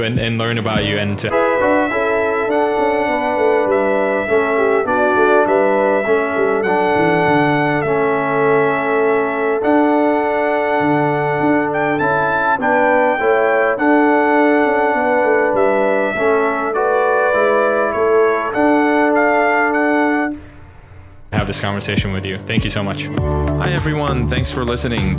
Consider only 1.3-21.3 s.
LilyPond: <<
  \new Staff \with { instrumentName = "trumpet" } { \time 4/4 \tempo 4 = 101 e''2 fis''2 | e''2 d''4 e''4~ | e''4 fis''2 e''4~ | e''2 fis''2~ |
fis''4. g''8 a''4 g''4~ | g''4 fis''2. | e''2 d''2 | cis''4 fis''4 f''4 fis''4 | }
  \new Staff \with { instrumentName = "horn" } { \time 4/4 b'4 a'2 b'4~ | b'4 a'8 g'8 fis'4 b'4 | a'1~ | a'1~ |
a'2. b'4 | cis''4 a'2 b'4~ | b'4 a'4 b'2 | a'1 | }
  \new Staff \with { instrumentName = "trombone" } { \time 4/4 gis'8 fis'8 e'4 d'2~ | d'4 cis'4 d'2 | cis'4 d'2 cis'4~ | cis'2 d'2~ |
d'2 e'4 d'4 | e'4 d'2.~ | d'4 cis'4 fis'4 e'4~ | e'4 d'2. | }
  \new Staff \with { instrumentName = "tuba" } { \time 4/4 e'8 d'8 cis'4 d'8 cis'8 b8 a8 | g4 a4 b8 a8 g4 | a8 g8 fis8 e8 d4 a4~ | a2 d'2 |
d4 d'4 cis'4 b4 | a4 d'4. cis'8 b8 a8 | g4 a2 gis4 | a4 d'2. | }
>>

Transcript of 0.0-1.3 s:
and, and learn about you and to